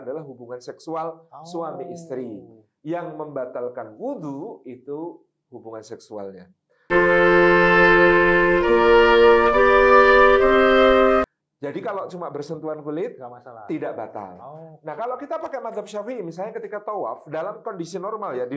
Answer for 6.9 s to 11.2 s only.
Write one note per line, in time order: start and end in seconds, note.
6.90 8.62 F3
6.90 9.51 F4
6.90 8.61 A4
6.90 8.63 C5
8.61 9.51 A#3
8.61 9.48 A#4
8.61 10.37 D5
9.51 10.38 B3
9.51 11.24 G4
9.51 10.39 D5
10.38 11.24 C4
10.38 11.24 C5
10.38 11.24 D#5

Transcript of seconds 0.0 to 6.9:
adalah hubungan seksual Oh. suami istri. Yang membatalkan wudhu itu hubungan seksualnya.